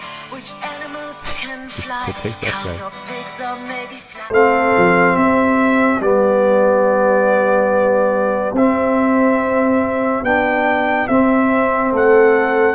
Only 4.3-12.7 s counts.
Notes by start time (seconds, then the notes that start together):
4.30 A3 C4 A4 F5
4.77 F3
5.16 C4 G4 E5
6.00 G3 B3 D5
8.52 C4 E5
10.22 B3 D4 G5
11.07 C4 E5
11.92 A3 A4 F#5